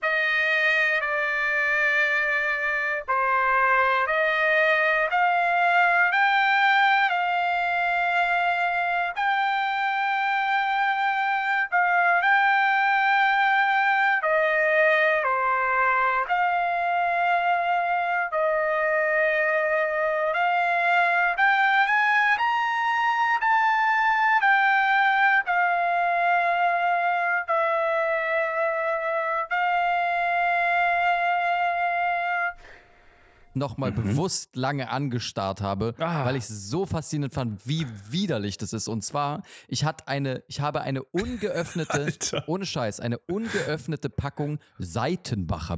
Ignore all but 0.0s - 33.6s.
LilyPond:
\new Staff \with { instrumentName = "trumpet" } { \time 4/4 \tempo 4 = 59 dis''4 d''2 c''4 | dis''4 f''4 g''4 f''4~ | f''4 g''2~ g''8 f''8 | g''2 dis''4 c''4 |
f''2 dis''2 | f''4 g''8 gis''8 ais''4 a''4 | g''4 f''2 e''4~ | e''4 f''2. | }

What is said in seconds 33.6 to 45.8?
nochmal bewusst lange angestarrt habe, Ah. weil ich es so faszinierend fand, wie widerlich das ist. Und zwar, ich hatte eine, ich habe eine ungeöffnete, ohne Scheiß, eine ungeöffnete Packung Seitenbacher